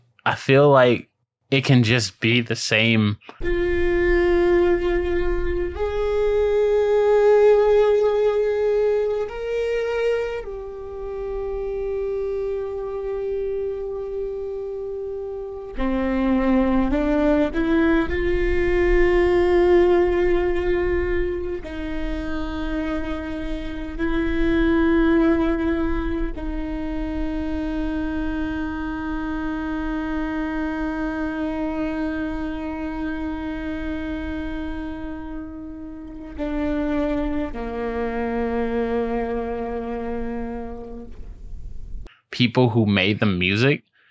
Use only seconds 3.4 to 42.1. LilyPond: \new Staff \with { instrumentName = "viola" } { \time 4/4 \tempo 4 = 51 f'2 gis'2~ | gis'4 ais'4 g'2~ | g'2~ g'8 c'4 d'8 | e'8 f'2. dis'8~ |
dis'4. e'2 dis'8~ | dis'1~ | dis'1 | d'4 ais2. | }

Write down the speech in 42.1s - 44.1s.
people who made the music